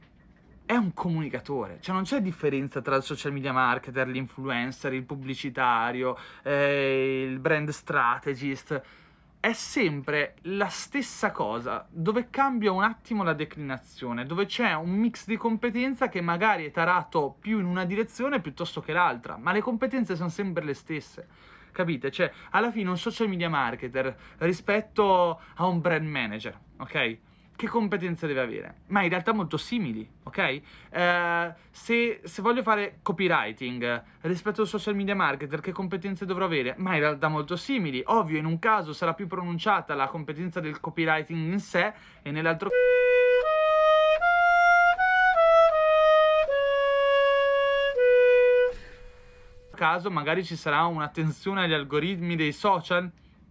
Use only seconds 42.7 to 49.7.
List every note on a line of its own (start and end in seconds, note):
42.70 43.42 B4
43.42 44.17 D#5
44.20 44.95 F5
44.97 45.34 F#5
45.34 45.70 E5
45.70 46.45 D#5
46.47 47.95 C#5
47.95 48.70 B4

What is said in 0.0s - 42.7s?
È un comunicatore, cioè non c'è differenza tra il social media marketer, l'influencer, il pubblicitario, eh, il brand strategist è sempre la stessa cosa, dove cambia un attimo la declinazione, dove c'è un mix di competenza che magari è tarato più in una direzione piuttosto che l'altra, ma le competenze sono sempre le stesse. Capite? Cioè, alla fine un social media marketer rispetto a un brand manager, ok? Che competenze deve avere? Ma in realtà molto simili, ok? Uh, se, se, voglio fare copywriting rispetto al social media marketer, che competenze dovrò avere? Ma in realtà molto simili. Ovvio, in un caso sarà più pronunciata la competenza del copywriting in sé e nell'altro